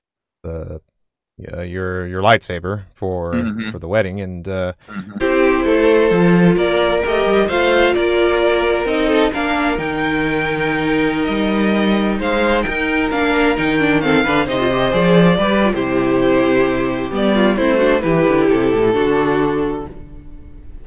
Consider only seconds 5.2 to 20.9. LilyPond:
<<
  \new Staff \with { instrumentName = "violin" } { \time 4/4 \tempo 4 = 131 c''2. d''4 | dis''4 f''4 d''2 | dis''4 f''4 g''2~ | g''4~ g''16 dis''2 f''8.~ |
f''16 g''4 f''4 g''4 f''8.~ | f''16 dis''4 d''4.~ d''16 c''4~ | c''2 d''4 c''4 | b'4 a'2. | }
  \new Staff \with { instrumentName = "violin" } { \time 4/4 g'4 a'2 ais'4~ | ais'4 c''4 ais'2~ | ais'8 a'8 ais'2.~ | ais'2.~ ais'16 c''8.~ |
c''16 ais'2. a'8 b'16~ | b'16 c''2 b'8. g'4~ | g'2~ g'8 f'8 e'8 fis'8 | g'2 fis'2 | }
  \new Staff \with { instrumentName = "viola" } { \time 4/4 e'2 f'2 | g'4 f'2. | dis'4 d'4 dis'2~ | dis'1~ |
dis'4~ dis'16 d'4 dis'8 d'8 c'8 d'16~ | d'16 dis'16 f'16 g'8 gis'4 g'8 f'16 e'4~ | e'2 b4 c'8 d'8 | e'2 d'2 | }
  \new Staff \with { instrumentName = "cello" } { \time 4/4 c'4 a4 f4 ais4 | a8 g8 a4 ais2 | c'4 ais4 dis2~ | dis4~ dis16 g2 gis8.~ |
gis16 dis'4 ais4 dis4. d16~ | d16 c4 f4 g8. c4~ | c2 g4 a4 | e8 d8 c8 a,8 d2 | }
>>